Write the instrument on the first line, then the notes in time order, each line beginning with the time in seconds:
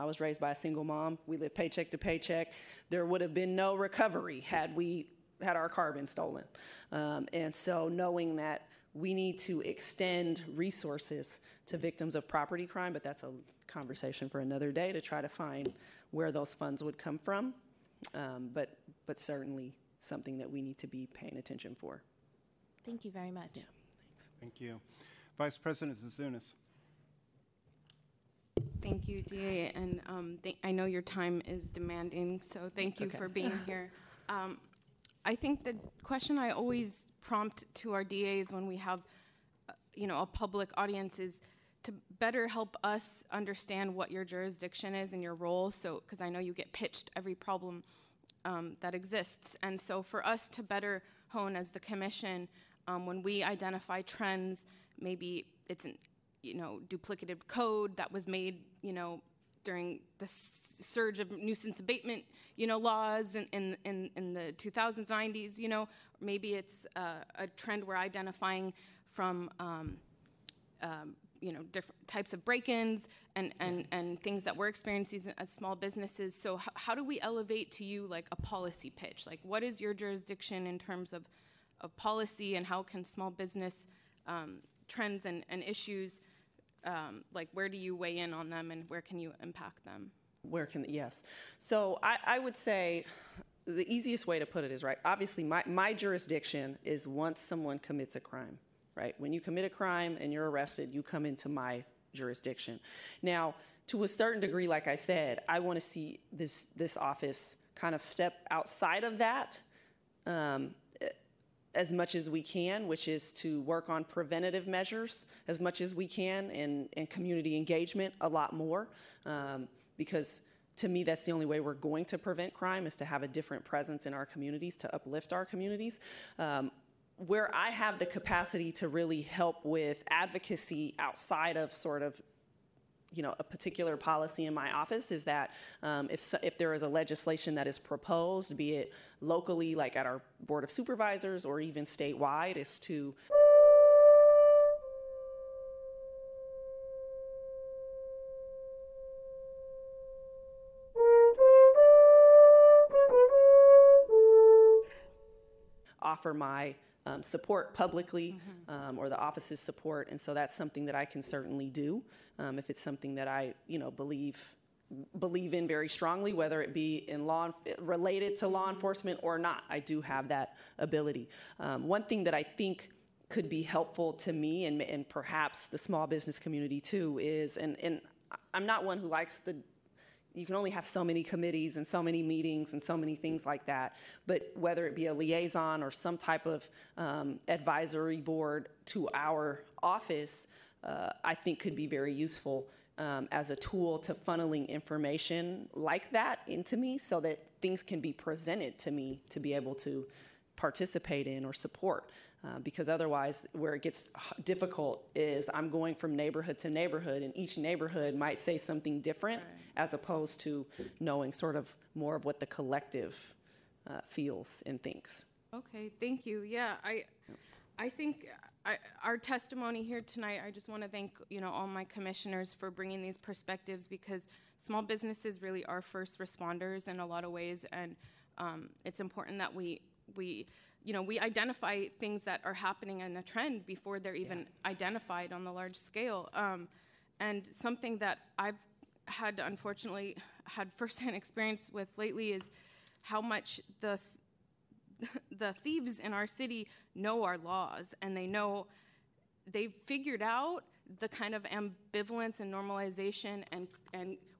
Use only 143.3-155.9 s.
horn
143.30 D5
144.81 C5
150.95 A#4
151.37 C5
151.74 D5
152.90 C#5
153.10 B4
153.28 C#5
154.08 A4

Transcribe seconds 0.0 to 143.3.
I was raised by a single mom. We lived paycheck to paycheck. There would have been no recovery had we had our car been stolen. Um, and so knowing that we need to extend resources to victims of property crime, but that's a conversation for another day to try to find where those funds would come from. Um, but, but certainly something that we need to be paying attention for. Thank you very much. Yeah, thanks. Thank you. Vice President Zouzounis. Thank you, DA, and um, th- I know your time is demanding, so thank you okay. for being here. Um, I think the question I always prompt to our DAs when we have, uh, you know, a public audience is to better help us understand what your jurisdiction is and your role. So, because I know you get pitched every problem um, that exists, and so for us to better hone as the commission, um, when we identify trends, maybe it's an you know duplicative code that was made you know during the surge of nuisance abatement you know laws in in, in, in the 2000s 90s you know. Maybe it's uh, a trend we're identifying from um, um, you know different types of break-ins and and and things that we're experiencing as small businesses. So h- how do we elevate to you like a policy pitch? Like what is your jurisdiction in terms of of policy and how can small business um, trends and, and issues um, like where do you weigh in on them and where can you impact them Where can, yes. So I, I would say the easiest way to put it is right. Obviously, my, my jurisdiction is once someone commits a crime, right? When you commit a crime and you're arrested, you come into my jurisdiction. Now, to a certain degree, like I said, I want to see this, this office kind of step outside of that. Um, as much as we can, which is to work on preventative measures as much as we can and, and community engagement a lot more. Um, because to me, that's the only way we're going to prevent crime is to have a different presence in our communities, to uplift our communities. Um, where I have the capacity to really help with advocacy outside of sort of you know a particular policy in my office is that um, if if there is a legislation that is proposed, be it locally, like at our board of supervisors, or even statewide, is to